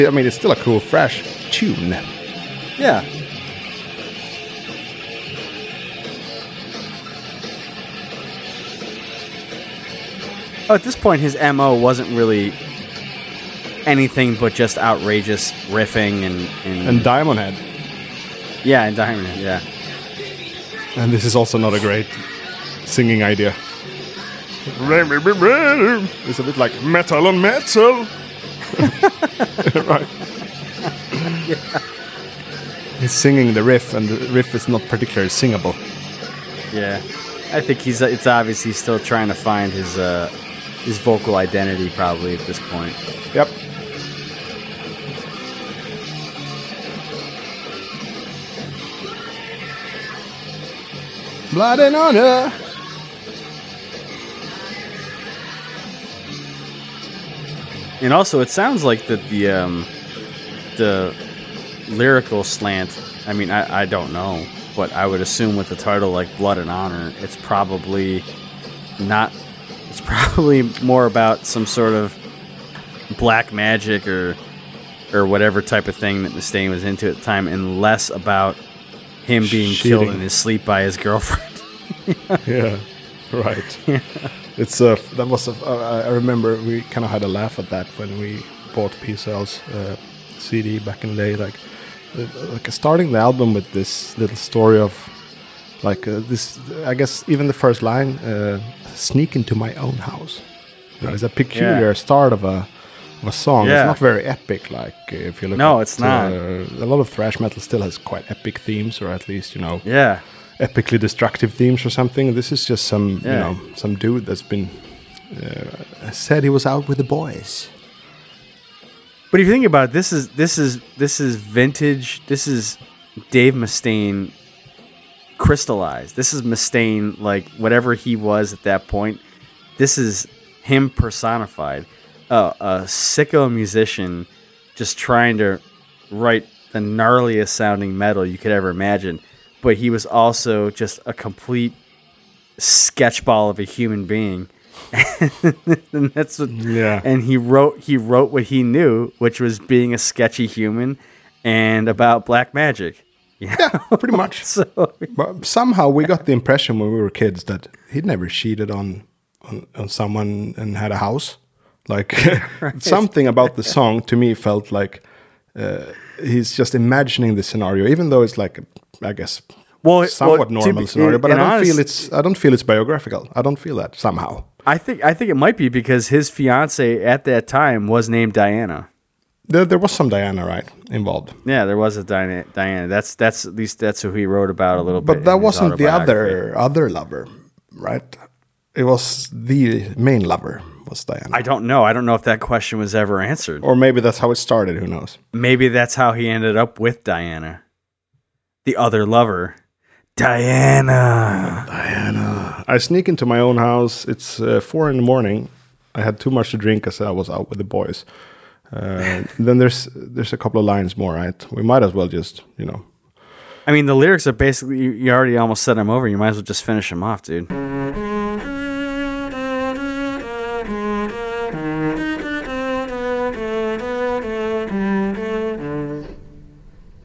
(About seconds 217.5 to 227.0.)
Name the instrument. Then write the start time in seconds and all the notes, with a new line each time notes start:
cello
217.50 C#3
217.93 G#3
218.43 C#4
219.31 C4
219.76 C#4
220.20 A#3
220.67 G#3
221.09 A#3
221.53 D#3
221.97 D#4
222.22 D4
222.45 C4
222.88 B3
223.35 A3
223.79 B3
224.22 A3
224.70 G3
225.15 A3
225.58 D3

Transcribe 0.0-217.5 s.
I mean, it's still a cool, fresh tune. Yeah. Oh, at this point, his mo wasn't really anything but just outrageous riffing and and, And Diamond Head. yeah, and Diamond, Head, yeah. And this is also not a great singing idea. It's a bit like metal on metal. right. He's singing the riff, and the riff is not particularly singable. Yeah, I think he's. It's obvious he's still trying to find his uh, his vocal identity, probably at this point. Yep. Blood and honor. And also, it sounds like that the um, the lyrical slant. I mean, I, I don't know, but I would assume with a title like Blood and Honor, it's probably not. It's probably more about some sort of black magic or or whatever type of thing that Mustaine was into at the time, and less about him being killed in his sleep by his girlfriend. Yeah, right. It's uh, that was a, uh, I remember we kind of had a laugh at that when we bought Peace Sells' uh, CD back in the day. Like, uh, like starting the album with this little story of like uh, this. I guess even the first line, uh, "Sneak into my own house." You know, it's a peculiar Yeah. start of a of a song. Yeah. It's not very epic. Like uh, if you look. No, at, it's not. Uh, a lot of thrash metal still has quite epic themes, or at least you know yeah. epically destructive themes or something. This is just some, you know, some dude that's been uh, said he was out with the boys. But if you think about it, this is this is this is vintage. This is Dave Mustaine crystallized. This is Mustaine like whatever he was at that point. This is him personified. Uh, a sicko musician just trying to write the gnarliest sounding metal you could ever imagine. But he was also just a complete sketchball of a human being. and that's what Yeah. and he wrote he wrote what he knew, which was being a sketchy human and about black magic. Yeah, pretty much. So But somehow we got the impression when we were kids that he'd never cheated on on, on someone and had a house. Like something about the song to me felt like uh, he's just imagining the scenario, even though it's like I guess Well, somewhat well, normal be- scenario. But I don't honest- feel it's I don't feel it's biographical. I don't feel that somehow. I think I think it might be because his fiance at that time was named Diana. There, there was some Diana right involved. Yeah, there was a Diana. Diana. That's that's at least that's who he wrote about a little bit. But that wasn't the other other lover, right? It was the main lover was Diana. I don't know. I don't know if that question was ever answered. or maybe that's how it started. Who knows? Maybe that's how he ended up with Diana, the other lover, Diana. Diana. I sneak into my own house. It's uh, four in the morning. I had too much to drink as I was out with the boys. Uh, then there's there's a couple of lines more, right? We might as well just you know. I mean, the lyrics are basically you, already almost said them over. You might as well just finish them off, dude.